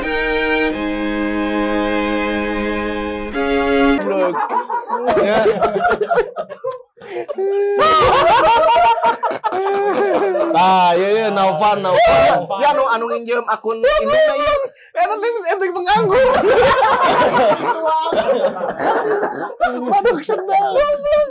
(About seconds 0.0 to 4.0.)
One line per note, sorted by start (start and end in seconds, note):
0.00 3.28 D#4
0.00 0.71 D#4
0.00 0.72 A#4
0.00 0.70 G5
0.72 3.33 G#3
0.72 3.31 C5
0.72 3.31 G#5
3.32 3.98 C#4
3.32 3.98 G#4
3.32 3.98 F5